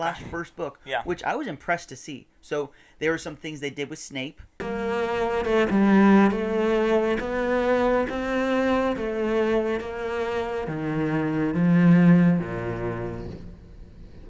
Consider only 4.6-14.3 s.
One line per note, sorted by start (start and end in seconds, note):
4.60 5.45 A#3
5.45 5.67 A3
5.69 6.30 G3
6.30 7.17 A3
7.19 8.06 B3
8.09 8.96 C4
8.96 9.80 A3
9.80 10.67 A#3
10.67 11.54 D#3
11.54 12.39 F3
12.39 13.26 A#2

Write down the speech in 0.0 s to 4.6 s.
slash first book, Yeah. which I was impressed to see. So there were some things they did with Snape,